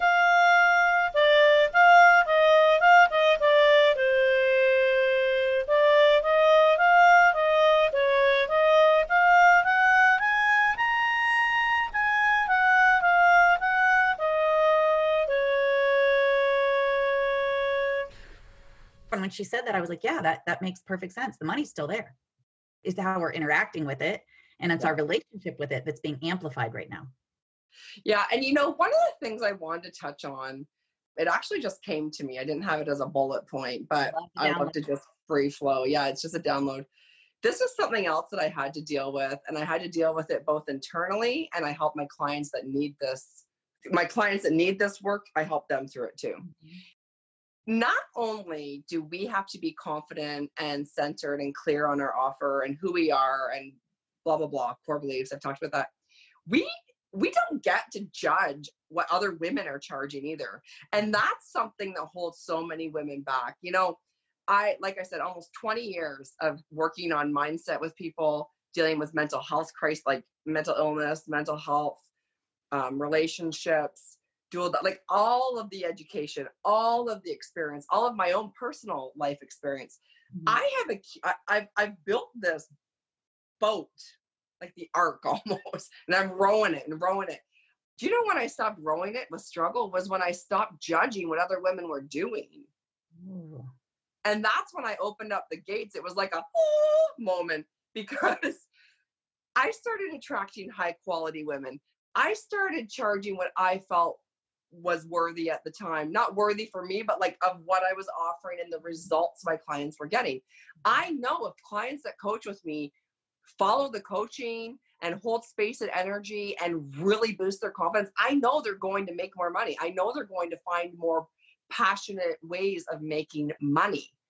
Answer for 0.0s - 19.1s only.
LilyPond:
\new Staff \with { instrumentName = "clarinet" } { \time 4/4 \tempo 4 = 106 f''2 d''4 f''4 | dis''4 f''8 dis''8 d''4 c''4~ | c''2 d''4 dis''4 | f''4 dis''4 cis''4 dis''4 |
f''4 fis''4 gis''4 ais''4~ | ais''4 gis''4 fis''4 f''4 | fis''4 dis''2 cis''4~ | cis''1 | }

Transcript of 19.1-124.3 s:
And when she said that i was like yeah that that makes perfect sense. The money's still there. Is how we're interacting with it. And it's yeah. our relationship with it that's being amplified right now. Yeah and you know one of the things i wanted to touch on it actually just came to me. I didn't have it as a bullet point but i love to just free flow. Yeah it's just a download. This is something else that i had to deal with and i had to deal with it both internally and i help my clients that need this my clients that need this work, I help them through it too. Mm-hmm. Not only do we have to be confident and centered and clear on our offer and who we are and blah blah blah core beliefs. I've talked about that. We we don't get to judge what other women are charging either. And that's something that holds so many women back. You know, I like I said almost 20 years of working on mindset with people dealing with mental health crisis like mental illness, mental health, um, relationships, dual, like all of the education, all of the experience, all of my own personal life experience. Mm-hmm. I have a, I, I've, I've built this boat, like the ark almost, and I'm rowing it and rowing it. Do you know when I stopped rowing it with struggle was when I stopped judging what other women were doing. Ooh. And that's when I opened up the gates. It was like a oh moment because I started attracting high quality women. I started charging what I felt was worthy at the time. Not worthy for me, but like of what I was offering and the results my clients were getting. I know if clients that coach with me follow the coaching and hold space and energy and really boost their confidence, I know they're going to make more money. I know they're going to find more passionate ways of making money.